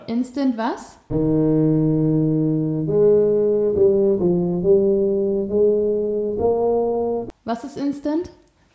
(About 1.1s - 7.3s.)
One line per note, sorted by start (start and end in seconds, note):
1.10 2.86 D#3
2.86 3.75 G#3
3.75 4.19 G3
4.19 4.63 F3
4.63 5.48 G3
5.48 6.37 G#3
6.39 7.27 A#3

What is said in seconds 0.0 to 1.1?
Instant was?